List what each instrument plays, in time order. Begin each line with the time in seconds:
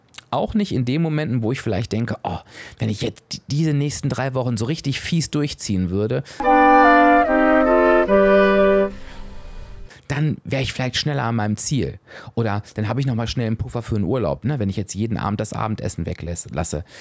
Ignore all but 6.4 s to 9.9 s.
6.40 bassoon B3, clarinet D4, oboe D5, flute G5
6.83 flute F5
7.24 bassoon C4, clarinet D#4, oboe G4, flute D#5
7.64 clarinet F4, oboe A4
8.06 bassoon G3, clarinet G4, oboe B4, flute D5